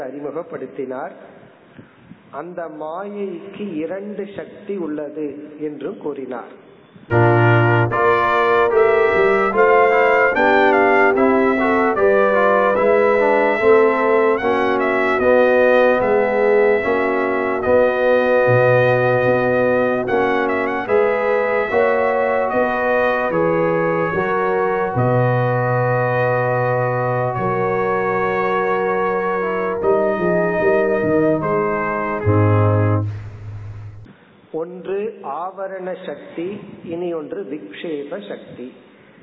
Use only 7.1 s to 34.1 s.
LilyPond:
<<
  \new Staff \with { instrumentName = "trumpet" } { \time 4/4 \tempo 4 = 74 ais'4 d''4 e''4 f''4 | g''8 f''8 e''4 d''4 e''4~ | e''4 fis''8 e''8 dis''4 e''4~ | e''4 dis''2. |
fis''8 e''16 fis''16 e''2 dis''4 | cis''2 dis''2~ | dis''4 cis''2. | dis''2 c''4 gis'4 | }
  \new Staff \with { instrumentName = "horn" } { \time 4/4 f'4 ais'2 c''4 | g'4. a'8 b'2 | a'4 fis'2 gis'4 | fis'1~ |
fis'4 b'4 cis''4 b'4~ | b'4 ais'4 b'2~ | b'4 ais'2.~ | ais'8 gis'8 ais'4 gis'4 dis'4 | }
  \new Staff \with { instrumentName = "trombone" } { \time 4/4 d'4 f'4 g'4 f'8 e'8 | d'4 e'8 fis'8 g'8 f'8 e'8 d'8 | c'4 cis'4 b2 | cis'4 b2. |
cis'4 gis'4 fis'2 | gis'4 fis'2.~ | fis'2.~ fis'8 e'8 | dis'2. c'4 | }
  \new Staff \with { instrumentName = "tuba" } { \time 4/4 ais,4 ais4 a8 g8 a4 | b4 c'4 g4 gis4 | a4 ais4 b4 gis4 | ais4 b4 b,4 b4 |
ais4 gis4 ais4 b4 | e4 fis4 b,2~ | b,4 fis2. | g8 f8 g8 dis8 gis4 gis,4 | }
>>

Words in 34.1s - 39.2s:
ஒன்று ஆவரண சக்தி இனி ஒன்று விக்ஷேப சக்தி.